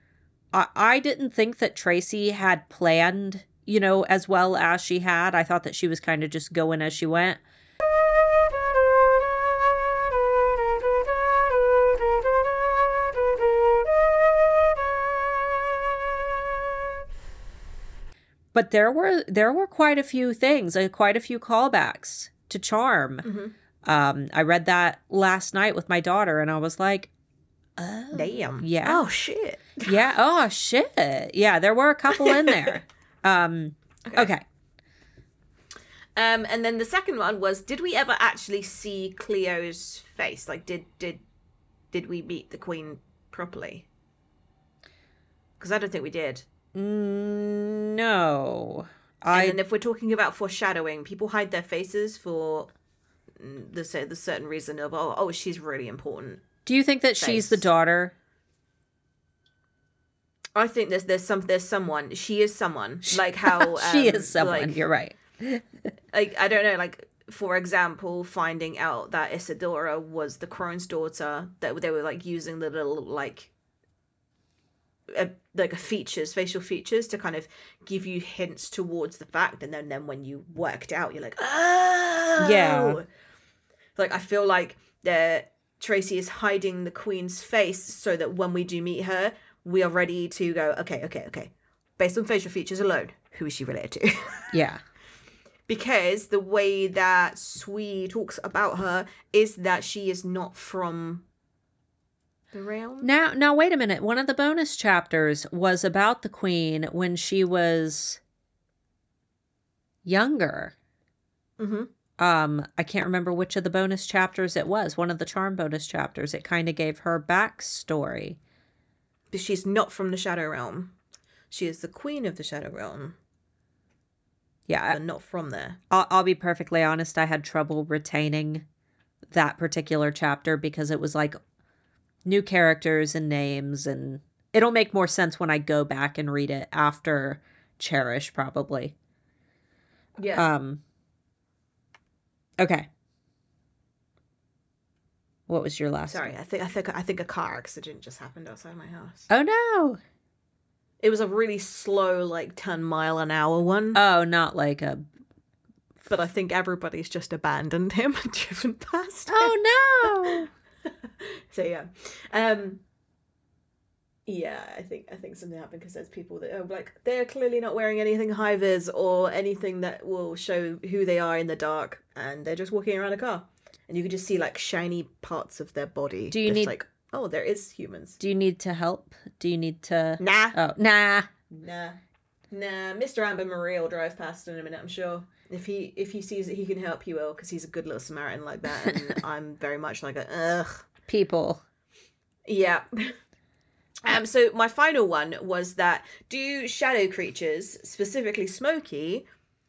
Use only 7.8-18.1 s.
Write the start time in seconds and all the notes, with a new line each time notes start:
7.80 D#5
8.51 C#5
8.74 C5
9.19 C#5
10.11 B4
10.56 A#4
10.81 B4
11.06 C#5
11.50 B4
11.99 A#4
12.23 C5
12.43 C#5
13.14 B4
13.38 A#4
13.85 D#5
14.76 C#5